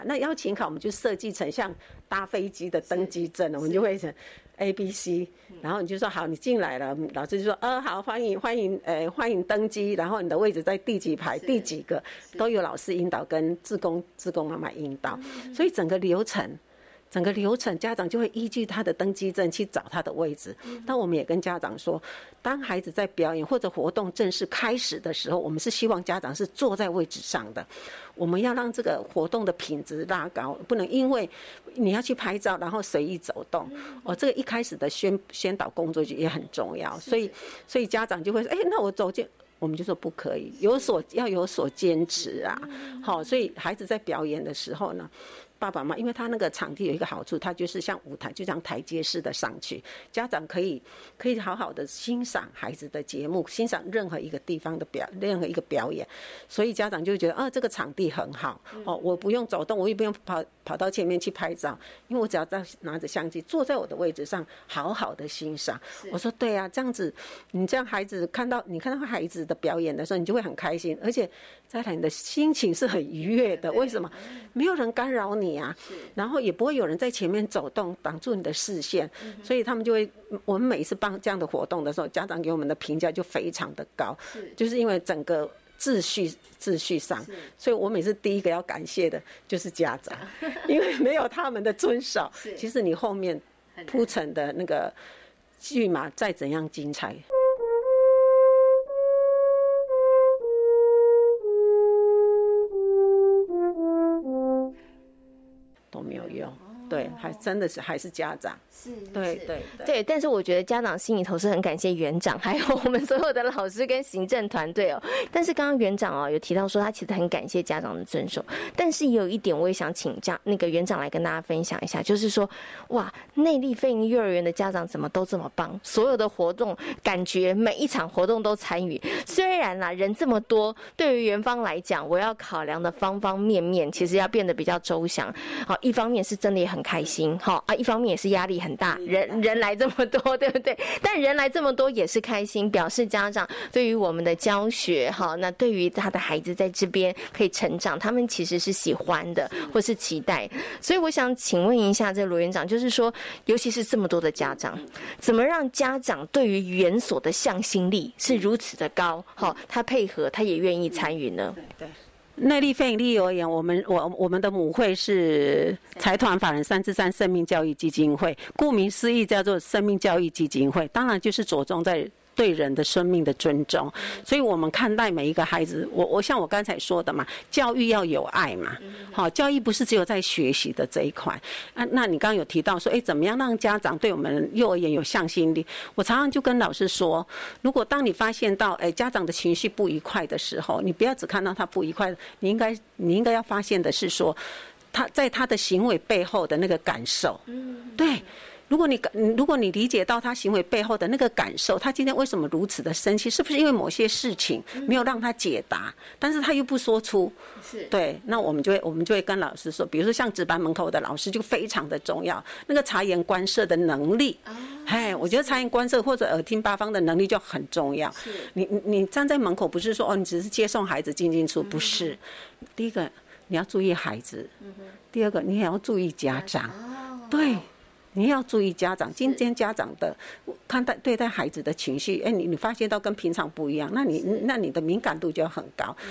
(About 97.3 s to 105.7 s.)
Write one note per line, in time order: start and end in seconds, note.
97.30 97.56 C5
97.58 97.82 A#4
97.82 98.85 C5
98.86 99.87 C#5
99.87 100.38 C5
100.40 101.40 A#4
101.40 102.68 G#4
102.70 103.47 G4
103.48 103.73 F4
103.73 104.22 E4
104.22 104.73 C4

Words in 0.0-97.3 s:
那邀请卡我们就设计成像搭飞机的登机证，我们就会成 A、B、C，然后你就说好，你进来了，老师就说，呃，好，欢迎欢迎，呃，欢迎登机，然后你的位置在第几排、第几个，都有老师引导跟志工志工妈妈引导，所以整个流程。整个流程，家长就会依据他的登记证去找他的位置。但我们也跟家长说，当孩子在表演或者活动正式开始的时候，我们是希望家长是坐在位置上的。我们要让这个活动的品质拉高，不能因为你要去拍照，然后随意走动。哦，这个一开始的宣宣导工作就也很重要。所以，所以家长就会说：“哎，那我走进。”我们就说不可以，有所要有所坚持啊。好，所以孩子在表演的时候呢。爸爸妈妈，因为他那个场地有一个好处，它就是像舞台，就像台阶式的上去，家长可以可以好好的欣赏孩子的节目，欣赏任何一个地方的表，任何一个表演，所以家长就觉得啊，这个场地很好哦，我不用走动，我也不用跑跑到前面去拍照，因为我只要在拿着相机，坐在我的位置上，好好的欣赏。我说对啊，这样子，你这样孩子看到你看到孩子的表演的时候，你就会很开心，而且再来你的心情是很愉悦的。为什么？没有人干扰你。啊，然后也不会有人在前面走动挡住你的视线，所以他们就会，我们每一次办这样的活动的时候，家长给我们的评价就非常的高，就是因为整个秩序秩序上，所以我每次第一个要感谢的就是家长，因为没有他们的遵守，其实你后面铺陈的那个剧码再怎样精彩